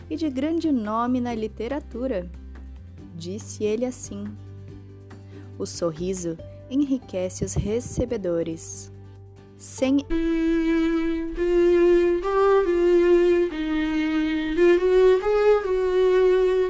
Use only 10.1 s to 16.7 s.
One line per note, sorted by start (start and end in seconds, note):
10.10 11.35 E4
11.37 12.22 F4
12.22 12.64 G4
12.64 13.49 F4
13.51 14.56 D#4
14.56 14.77 F4
14.77 15.20 F#4
15.21 15.64 G#4
15.64 16.70 F#4